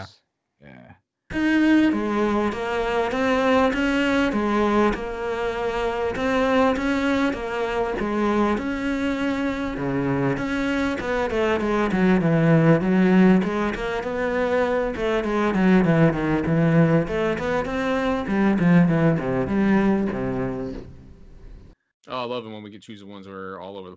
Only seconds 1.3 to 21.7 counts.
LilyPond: \new Staff \with { instrumentName = "cello" } { \time 4/4 \tempo 4 = 99 dis'4 gis4 ais4 c'4 | cis'4 gis4 ais2 | c'4 cis'4 ais4 gis4 | cis'2 cis4 cis'4 |
b8 a8 gis8 fis8 e4 fis4 | gis8 ais8 b4. a8 gis8 fis8 | e8 dis8 e4 a8 b8 c'4 | g8 f8 e8 c8 g4 c4 | }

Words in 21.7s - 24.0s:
Oh, I love it when we can choose the ones that are all over the